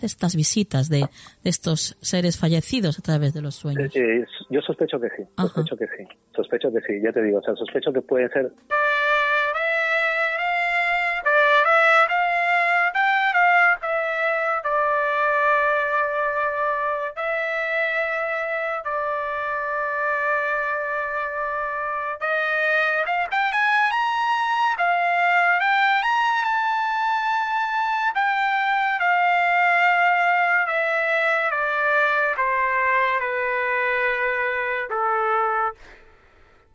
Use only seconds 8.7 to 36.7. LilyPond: \new Staff \with { instrumentName = "trumpet" } { \time 4/4 \tempo 4 = 71 d''4 e''4 f''4 d''8 e''8 | f''4 g''8 f''8 e''4 d''4~ | d''2 e''2 | d''1 |
dis''4 f''16 g''16 gis''8 ais''4 f''4 | g''8 ais''8 a''2 g''4 | f''2 e''4 d''4 | c''4 b'2 a'4 | }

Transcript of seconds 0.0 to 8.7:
Estas visitas de, estos seres fallecidos a través de los sueños. Eh, yo sospecho que sí, sospecho que sí, sospecho que sí, ya te digo, o sea, sospecho que puede ser